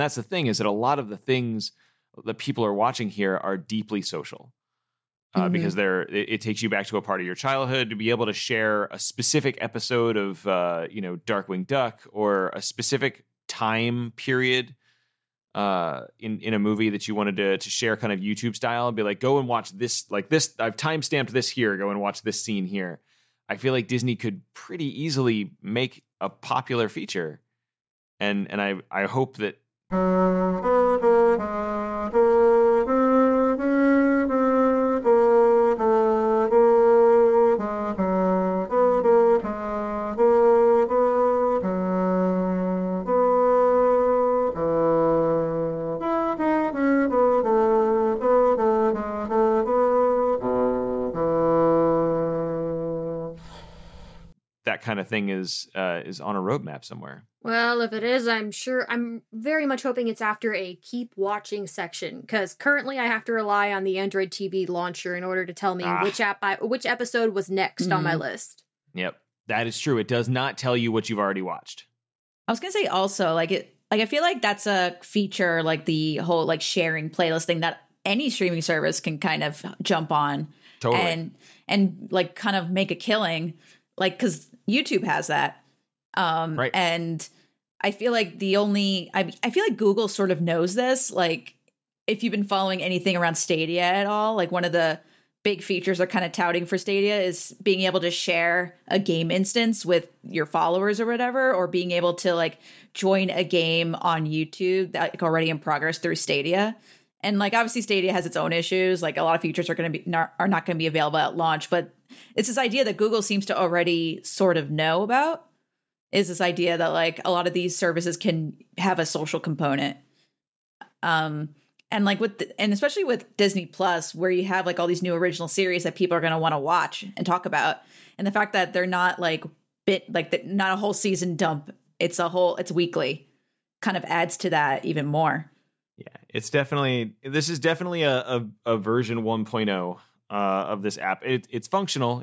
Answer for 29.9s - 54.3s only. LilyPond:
\new Staff \with { instrumentName = "bassoon" } { \time 4/4 \tempo 4 = 82 fis4 b8 ais8 gis4 ais4 | c'4 cis'4 c'4 ais4 | a4 ais4. gis8 fis4 | b8 ais8 gis4 ais4 b4 |
fis2 b2 | e2 e'8 dis'8 cis'8 b8 | a4 b8 a8 gis8 a8 b4 | b,4 e2. | }